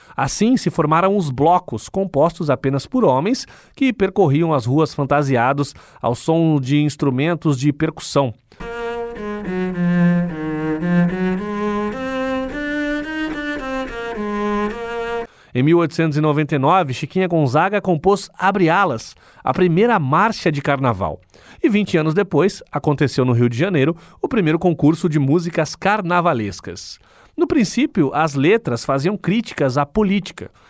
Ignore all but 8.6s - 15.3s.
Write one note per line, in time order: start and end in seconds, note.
8.60 9.15 A#3
9.17 9.44 G#3
9.46 9.73 F#3
9.73 10.29 F3
10.29 10.81 D#3
10.81 11.09 F3
11.11 11.38 F#3
11.38 11.93 G#3
11.93 12.48 C4
12.52 13.04 D4
13.04 13.31 D#4
13.33 13.59 D4
13.59 13.87 C4
13.88 14.15 A#3
14.15 14.71 G#3
14.71 15.26 A#3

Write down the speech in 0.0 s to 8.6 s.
Assim se formaram os blocos, compostos apenas por homens, que percorriam as ruas fantasiados ao som de instrumentos de percussão.